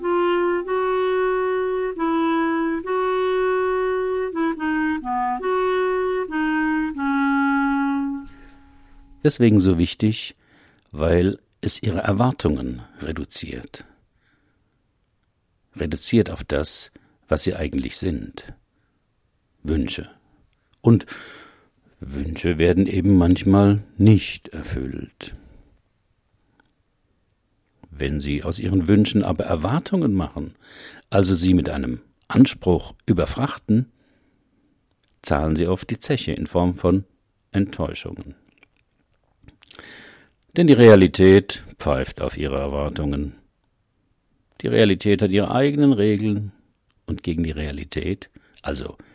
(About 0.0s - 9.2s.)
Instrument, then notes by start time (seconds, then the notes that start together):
clarinet
0.00 F4
0.64 F#4
1.96 E4
2.83 F#4
4.32 E4
4.56 D#4
5.01 B3
5.39 F#4
6.27 D#4
6.94 C#4